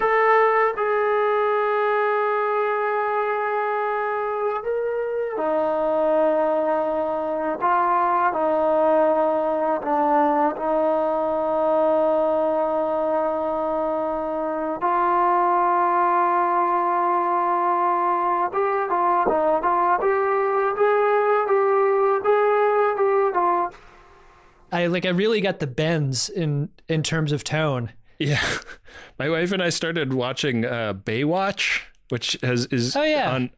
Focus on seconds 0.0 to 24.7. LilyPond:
\new Staff \with { instrumentName = "trombone" } { \time 4/4 \tempo 4 = 81 a'4 gis'2.~ | gis'2~ gis'16 ais'4 dis'8.~ | dis'2~ dis'16 f'4 dis'8.~ | dis'4~ dis'16 d'4 dis'4.~ dis'16~ |
dis'1 | f'1~ | f'4 g'8 f'8 dis'8 f'8 g'4 | gis'4 g'4 gis'4 g'8 f'8 | }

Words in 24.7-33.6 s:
I like I really got the bends in in terms of tone. Yeah, my wife and I started watching uh, Baywatch, which has is Oh, yeah. on